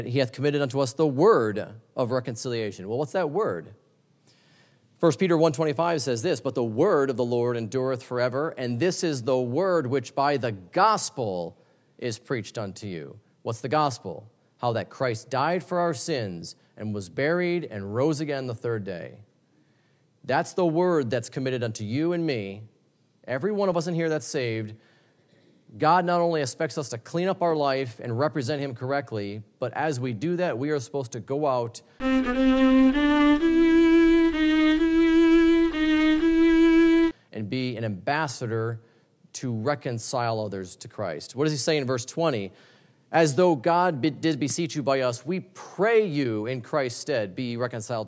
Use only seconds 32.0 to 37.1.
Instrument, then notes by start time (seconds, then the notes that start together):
viola
32.00 C4
32.25 B3
32.33 C4
32.93 D4
33.40 E4
34.32 D#4
34.78 E4
35.72 D#4
36.20 E4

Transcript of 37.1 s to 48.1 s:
and be an ambassador to reconcile others to Christ. What does He say in verse 20? As though God did beseech you by us, we pray you in Christ's stead be reconciled